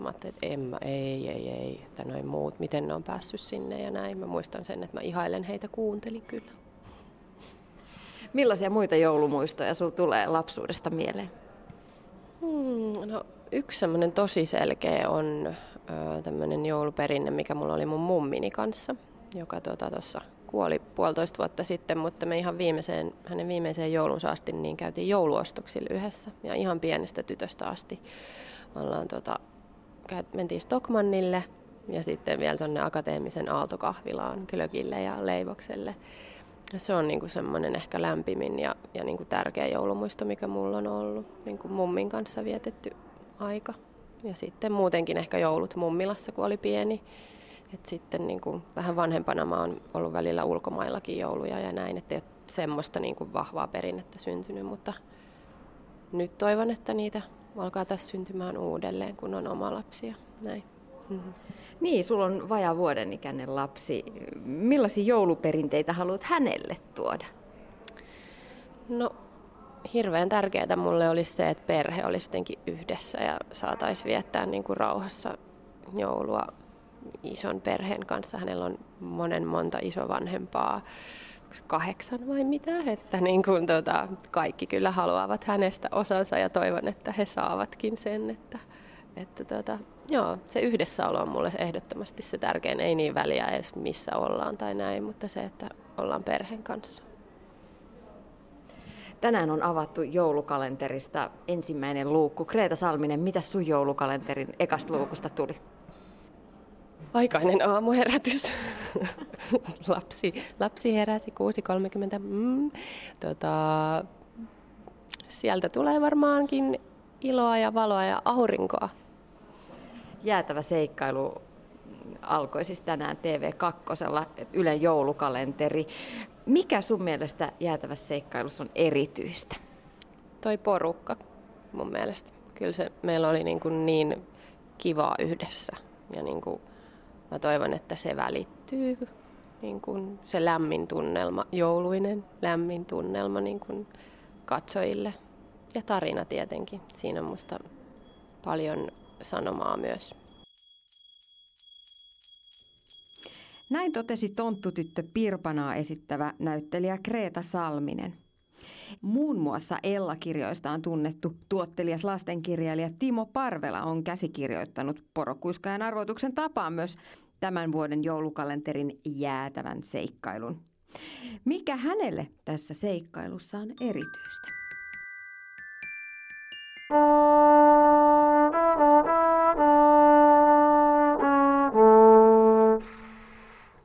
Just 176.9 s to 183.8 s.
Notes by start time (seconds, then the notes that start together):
176.90 D4
178.52 E4
178.77 D4
179.05 E4
179.56 D4
181.20 C#4
181.72 A3